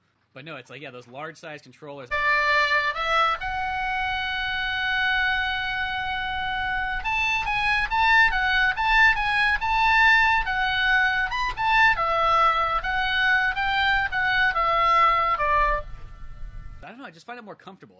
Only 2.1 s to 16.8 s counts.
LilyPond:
\new Staff \with { instrumentName = "oboe" } { \time 4/4 \tempo 4 = 140 d''2 e''4 fis''4~ | fis''1~ | fis''2.~ fis''8 a''8~ | a''8 gis''4 a''4 fis''4 a''8~ |
a''8 gis''4 a''2 fis''8~ | fis''4. b''8 a''4 e''4~ | e''4 fis''4.~ fis''16 g''4~ g''16 | fis''4 e''2 d''4 | }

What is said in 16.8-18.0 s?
I don't know. I just find it more comfortable.